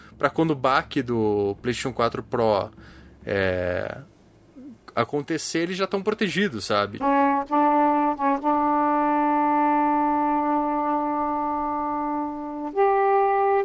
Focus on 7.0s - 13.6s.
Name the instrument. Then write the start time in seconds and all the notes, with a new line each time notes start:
saxophone
7.00 C#4
7.49 D4
8.15 C#4
8.39 D4
12.73 G4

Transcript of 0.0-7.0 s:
para quando o baque do PlayStation 4 Pro é, acontecer, eles já estão protegidos, sabe?